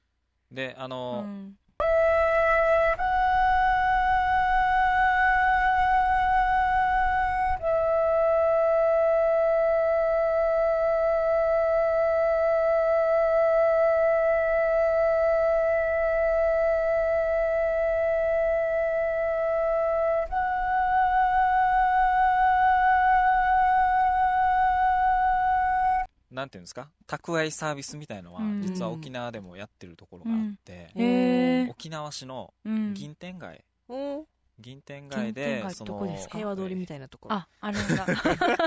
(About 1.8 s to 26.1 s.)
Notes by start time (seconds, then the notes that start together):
1.80 E5
2.97 F#5
7.59 E5
20.28 F#5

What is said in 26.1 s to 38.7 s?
なんていうんですか？宅配サービスみたいのはうん。実は沖縄でもやってるところがあって沖縄市のうん。銀天街お銀天街で街その平和通りみたいなところあ、あるんだ。